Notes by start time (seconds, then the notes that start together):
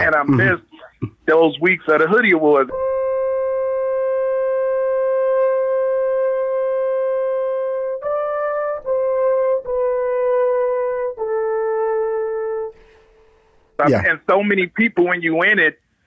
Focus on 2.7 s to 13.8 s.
2.70 C5
8.01 D5
8.84 C5
9.64 B4
11.17 A4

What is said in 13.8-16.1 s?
I, Yeah. And so many people, when you in it,